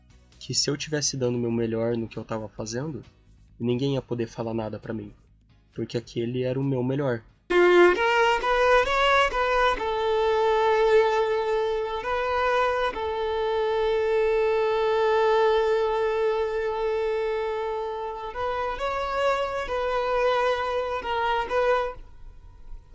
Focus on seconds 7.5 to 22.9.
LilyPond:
\new Staff \with { instrumentName = "violin" } { \time 4/4 \tempo 4 = 133 f'4 ais'4 b'4 cis''4 | b'4 a'2.~ | a'2 b'2 | a'1~ |
a'1~ | a'1 | b'4 cis''2 b'4~ | b'2 ais'4 b'4 | }